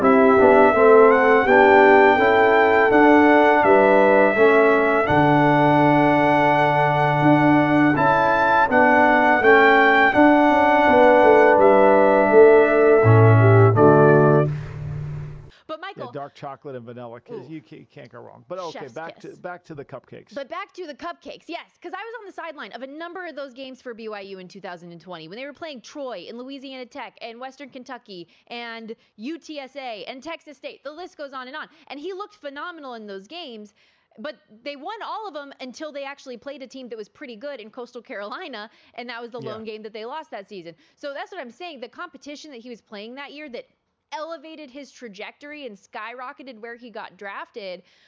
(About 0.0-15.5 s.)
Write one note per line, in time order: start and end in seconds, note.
0.00 0.36 C4
0.00 0.37 E4
0.00 0.72 G4
0.00 1.11 E5
0.38 0.73 B3
0.38 0.74 D4
0.73 1.45 A3
0.73 1.47 C4
0.73 1.43 A4
1.11 1.47 F#5
1.43 2.17 B3
1.43 2.19 D4
1.43 2.15 G4
1.43 2.91 G5
2.15 2.89 C#4
2.15 2.90 E4
2.15 3.60 A4
2.90 4.35 D4
2.90 3.63 D4
2.90 3.63 F#5
3.63 4.35 G3
3.63 4.34 B4
3.63 5.06 E5
4.34 5.07 A3
4.34 5.05 C#4
4.34 10.85 A4
5.05 7.22 D3
5.05 7.94 D4
5.05 7.96 F#5
7.22 7.94 D4
7.96 8.69 C#4
7.96 8.68 E4
7.96 8.68 A5
8.69 9.40 B3
8.69 9.41 D4
8.69 9.43 F#5
9.40 10.12 A3
9.40 10.12 C#4
9.40 10.13 G5
10.12 13.01 D4
10.12 10.50 D4
10.12 11.58 F#5
10.50 10.86 C#4
10.86 11.22 B3
10.86 12.29 B4
11.22 11.58 A3
11.58 12.30 G3
11.58 13.75 E5
12.29 13.03 A3
12.29 13.37 A4
13.03 13.75 A2
13.03 13.73 C#4
13.40 13.76 G4
13.73 14.47 D3
13.73 14.45 A3
13.73 14.50 F#4
13.73 14.47 D5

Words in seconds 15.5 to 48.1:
But Michael, yeah, dark chocolate and vanilla, because you can't go wrong. But okay, back kiss. to back to the cupcakes. But back to the cupcakes, yes, because I was on the sideline of a number of those games for BYU in 2020 when they were playing Troy and Louisiana Tech and Western Kentucky and UTSA and Texas State. The list goes on and on. And he looked phenomenal in those games but they won all of them until they actually played a team that was pretty good in Coastal Carolina, and that was the yeah. lone game that they lost that season. So that's what I'm saying. The competition that he was playing that year that elevated his trajectory and skyrocketed where he got drafted.